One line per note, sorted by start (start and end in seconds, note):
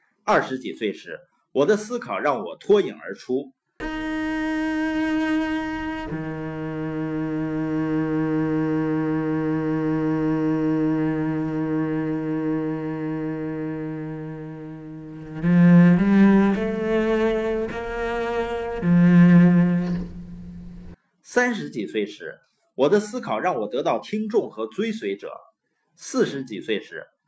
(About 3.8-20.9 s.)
3.80 6.06 D#4
6.11 15.42 D#3
15.42 15.97 F3
15.97 16.54 G3
16.55 17.68 A3
17.71 18.81 A#3
18.81 19.94 F3